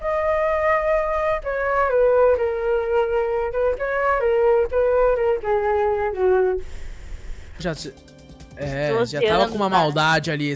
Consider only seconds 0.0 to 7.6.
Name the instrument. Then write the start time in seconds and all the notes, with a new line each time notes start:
flute
0.00 D#5
1.43 C#5
1.89 B4
2.37 A#4
3.52 B4
3.78 C#5
4.20 A#4
4.71 B4
5.15 A#4
5.43 G#4
6.12 F#4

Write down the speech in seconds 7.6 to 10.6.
Já, é, 12 já tava com uma já. maldade ali.